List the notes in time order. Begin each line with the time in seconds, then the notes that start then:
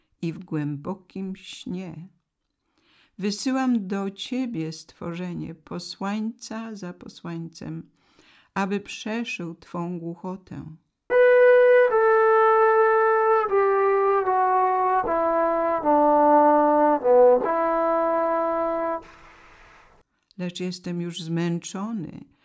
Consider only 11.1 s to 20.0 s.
11.10 B4
11.90 A4
13.48 G4
14.25 F#4
15.06 E4
15.82 D4
17.00 B3
17.44 E4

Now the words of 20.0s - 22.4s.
Lecz jestem już zmęczony